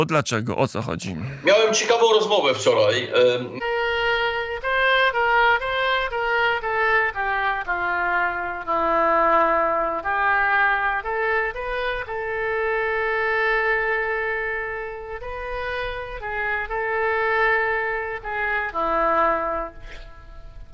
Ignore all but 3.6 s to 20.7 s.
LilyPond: \new Staff \with { instrumentName = "oboe" } { \time 4/4 \tempo 4 = 119 ais'2 c''4 ais'4 | c''4 ais'4 a'4 g'4 | f'2 e'2~ | e'8. g'2 a'4 b'16~ |
b'8. a'2.~ a'16~ | a'2. b'4~ | b'4 gis'4 a'2~ | a'4 gis'4 e'2 | }